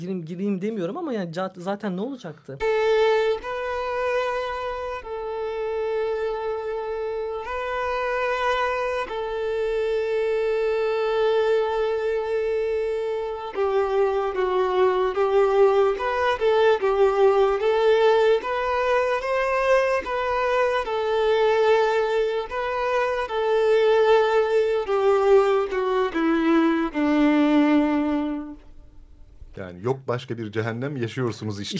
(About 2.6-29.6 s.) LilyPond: \new Staff \with { instrumentName = "violin" } { \time 4/4 \tempo 4 = 74 a'4 b'2 a'4~ | a'2 b'2 | a'1~ | a'4. g'4 fis'4 g'8~ |
g'8 b'8 a'8 g'4 a'4 b'8~ | b'8 c''4 b'4 a'4.~ | a'8 b'4 a'2 g'8~ | g'8 fis'8 e'4 d'2 | }